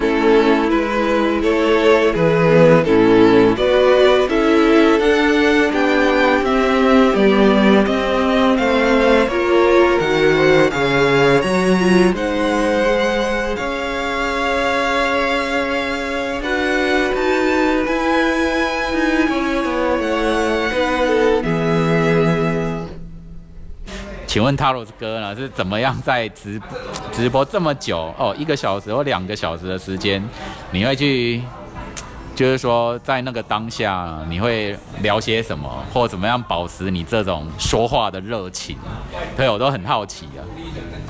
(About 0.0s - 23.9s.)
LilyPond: <<
  \new Staff \with { instrumentName = "violin" } { \time 4/4 \tempo 4 = 84 a'4 b'4 cis''4 b'4 | a'4 d''4 e''4 fis''4 | g''4 e''4 d''4 dis''4 | f''4 cis''4 fis''4 f''4 |
ais''4 fis''2 f''4~ | f''2. fis''4 | a''4 gis''2. | fis''2 e''2 | }
  \new Staff \with { instrumentName = "violin" } { \time 4/4 e'2 a'4 gis'4 | e'4 b'4 a'2 | g'1 | c''4 ais'4. c''8 cis''4~ |
cis''4 c''2 cis''4~ | cis''2. b'4~ | b'2. cis''4~ | cis''4 b'8 a'8 gis'2 | }
  \new Staff \with { instrumentName = "viola" } { \time 4/4 cis'4 e'2~ e'8 b8 | cis'4 fis'4 e'4 d'4~ | d'4 c'4 b4 c'4~ | c'4 f'4 fis'4 gis'4 |
fis'8 f'8 dis'4 gis'2~ | gis'2. fis'4~ | fis'4 e'2.~ | e'4 dis'4 b2 | }
  \new Staff \with { instrumentName = "cello" } { \time 4/4 a4 gis4 a4 e4 | a,4 b4 cis'4 d'4 | b4 c'4 g4 c'4 | a4 ais4 dis4 cis4 |
fis4 gis2 cis'4~ | cis'2. d'4 | dis'4 e'4. dis'8 cis'8 b8 | a4 b4 e2 | }
>>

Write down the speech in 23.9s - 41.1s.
请问 Taros 哥呢，是怎么样在直 直播这么久哦，一个小时或两个小时的时间，你会去？就是说，在那个当下，你会聊些什么，或怎么样保持你这种说话的热情？对我都很好奇啊。